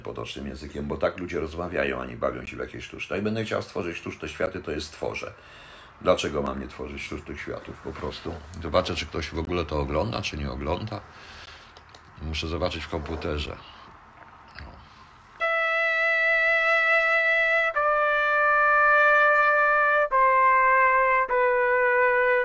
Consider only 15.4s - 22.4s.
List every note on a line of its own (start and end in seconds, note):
15.40 17.73 E5
17.74 20.10 D5
20.11 21.28 C5
21.29 22.45 B4